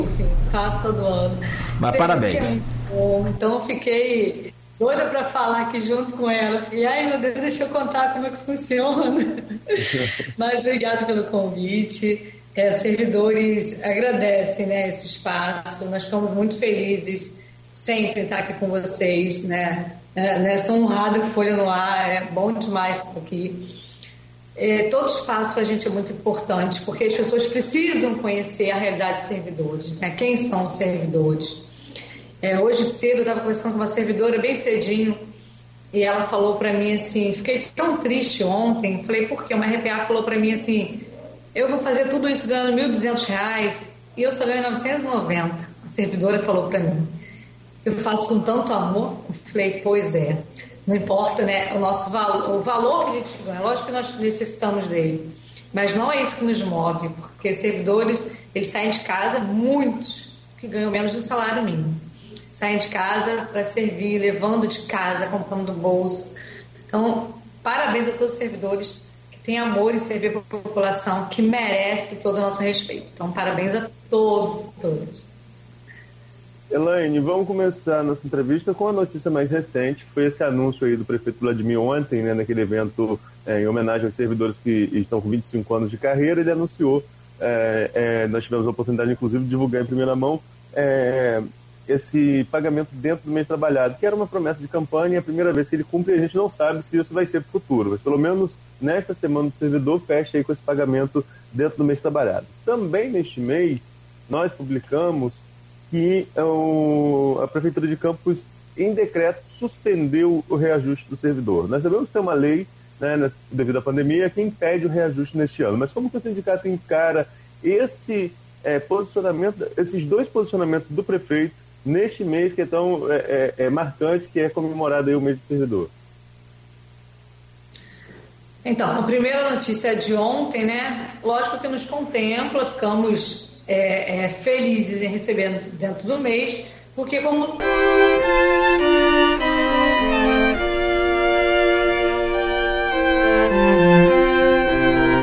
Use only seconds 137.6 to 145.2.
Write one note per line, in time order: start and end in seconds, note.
137.60 138.20 E4
137.60 138.20 G4
137.60 138.78 C5
137.60 138.19 G5
138.22 138.79 F4
138.22 139.39 F4
138.22 138.79 A5
138.78 139.37 D4
138.78 139.37 D5
138.78 139.38 A#5
139.37 139.96 C4
139.37 139.68 D#4
139.37 140.57 D#5
139.37 140.12 B5
139.70 139.97 D4
139.97 140.57 A3
139.97 140.56 C4
140.12 140.25 A5
140.25 140.54 G5
140.54 143.21 A#3
140.54 142.92 F4
140.54 142.91 D5
140.54 142.30 F5
142.32 143.50 G5
142.91 143.50 E4
142.91 144.95 C5
143.21 143.50 A3
143.50 143.77 G3
143.50 144.67 F4
143.50 144.09 A5
143.77 144.07 F3
144.07 144.66 C4
144.07 145.22 G5
144.67 145.22 C3
144.67 145.22 E4
144.95 145.22 A#4